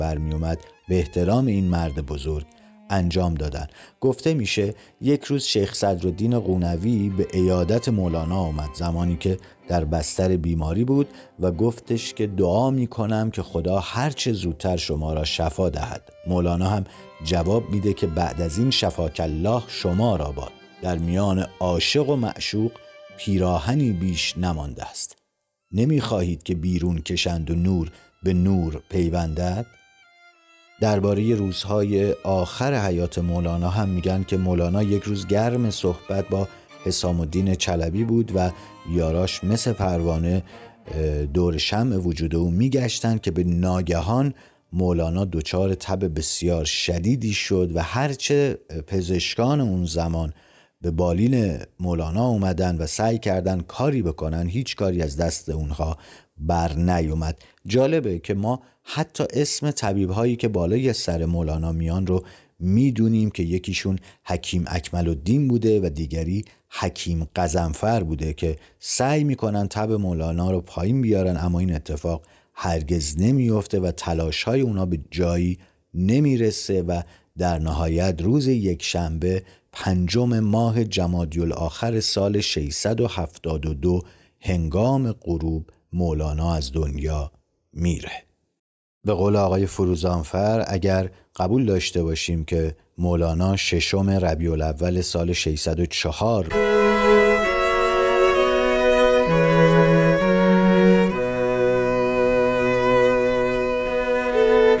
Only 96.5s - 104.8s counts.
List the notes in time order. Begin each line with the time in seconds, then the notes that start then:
96.50 G#3 G#4 B4 E5
97.41 A#3 F#4 C#5
98.34 B3 D#5
98.78 B4
99.26 E3 G#4 C#5
100.19 F#3 F#4 A#4
101.09 B2 B4 D#5
103.86 B3
104.33 A4